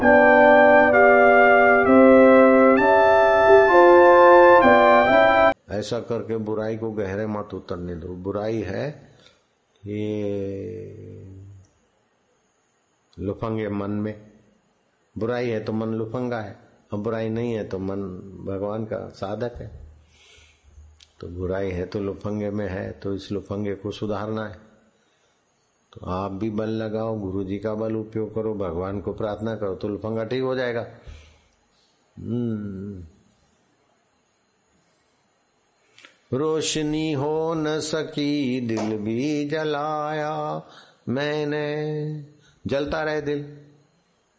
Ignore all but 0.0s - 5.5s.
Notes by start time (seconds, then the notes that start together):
0.00 B3 D4 D5 G5
0.92 G4 F5
1.84 C4 C5 E5
2.76 C#4 E5 A5
3.47 G4
3.67 F4 C5
4.61 B3 D5 G5
5.06 C#4 E4 E5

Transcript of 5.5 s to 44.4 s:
ऐसा करके बुराई को गहरे मत उतरने दो। बुराई है, ये लुफंगे मन में। बुराई है तो मन लुफंगा है, और बुराई नहीं है तो मन भगवान का साधक है। तो बुराई है तो लुफंगे में है तो इस लुफंगे को सुधारना है। तो आप भी बल लगाओ गुरु जी का बल उपयोग करो, भगवान को प्रार्थना करो तो लुफंगा ठीक हो जाएगा। हम्म। रोशनी हो न सकी, दिल भी जलाया मैंने। जलता रहे दिल।